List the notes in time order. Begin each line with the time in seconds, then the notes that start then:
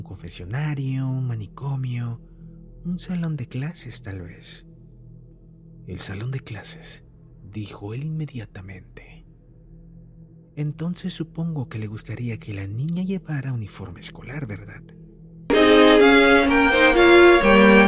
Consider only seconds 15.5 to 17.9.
15.50 C4 D#4 G#4 D#5
15.99 C#4 F5
16.46 A#3 A#4 G5
16.71 D#4 C5
16.93 F4 C#5 F5
17.41 G3 A#3 G5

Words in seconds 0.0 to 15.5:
confesionario, un manicomio, un salón de clases tal vez? El salón de clases, dijo él inmediatamente. Entonces supongo que le gustaría que la niña llevara uniforme escolar, ¿verdad?